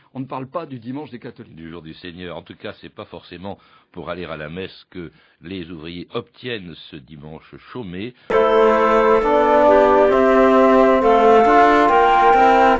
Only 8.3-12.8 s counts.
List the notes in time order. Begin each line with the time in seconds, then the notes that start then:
8.30 A3 E4 A4 C5
9.21 B3 D4 D5
9.67 G4
10.08 C4 E5
11.01 A3 A4 F5
11.45 D4 F4
11.88 A#3 A#4 G5
12.33 C4 E4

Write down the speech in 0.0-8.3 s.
On ne parle pas du dimanche des catholiques. Du jour du Seigneur. En tout cas, c'est pas forcément pour aller à la messe que les ouvriers obtiennent ce dimanche chômé.